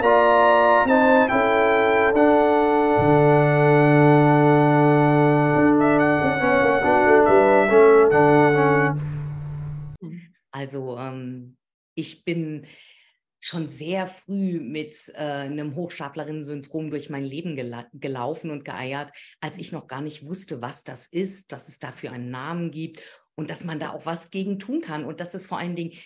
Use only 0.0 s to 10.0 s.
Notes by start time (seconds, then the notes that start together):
0.00 A#3 F4 D5 A#5
0.84 C4 D#4 C5 A5
1.28 C#4 E4 A4 G5
2.13 D4 F#5
2.98 D3
5.55 D4
5.79 E5
5.98 F#5
6.22 C#4
6.39 B3 C#4 C#5
6.62 A#3
6.82 B3 D4 F#4
7.05 A3
7.24 G3 B4 E5
7.68 A3 C#4 A4
8.10 D3 D4 F#5
8.53 C#4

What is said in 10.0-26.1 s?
Mhm. Also ähm, ich bin schon sehr früh mit äh, einem Hochstaplerinnen-Syndrom durch mein Leben gela gelaufen und geeiert, als ich noch gar nicht wusste, was das ist, dass es dafür einen Namen gibt und dass man da auch was gegen tun kann und dass es vor allen Dingen,